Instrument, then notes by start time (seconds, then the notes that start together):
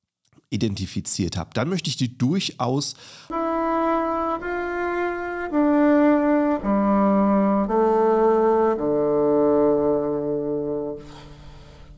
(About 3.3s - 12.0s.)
bassoon
3.30 E4
4.41 F4
5.50 D4
6.63 G3
7.67 A3
8.77 D3